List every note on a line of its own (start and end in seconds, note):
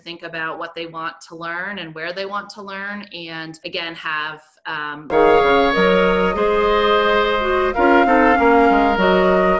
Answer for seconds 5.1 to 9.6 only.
5.10 5.41 D#3
5.10 5.72 G#4
5.10 6.35 C#5
5.10 5.72 F5
5.42 5.73 C#3
5.72 6.35 F#3
5.72 6.34 A#4
5.72 7.73 D#5
6.34 7.74 G#3
6.34 7.40 G#4
6.34 7.75 C5
7.40 7.71 F#4
7.73 8.05 C#4
7.73 8.06 F4
7.73 8.05 A#4
7.73 8.97 F5
8.05 8.36 C4
8.05 8.32 D#4
8.05 8.38 A4
8.32 8.94 C#4
8.38 8.69 A#3
8.38 9.59 A#4
8.70 8.97 G#3
8.97 9.59 F#3
8.97 9.59 F#4
8.97 9.59 D#5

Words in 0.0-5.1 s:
think about what they want to learn and where they want to learn, and again, have um,